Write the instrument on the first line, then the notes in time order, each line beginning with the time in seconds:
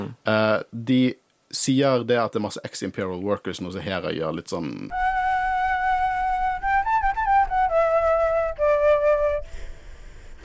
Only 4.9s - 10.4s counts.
flute
4.90 F#5
6.61 G5
6.84 A5
7.02 G5
7.15 A5
7.25 G5
7.48 F#5
7.68 E5
8.58 D5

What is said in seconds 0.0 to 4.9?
Eh, de sier det at det er masse ex-Imperial Workers, noe som Hera gjør litt sånn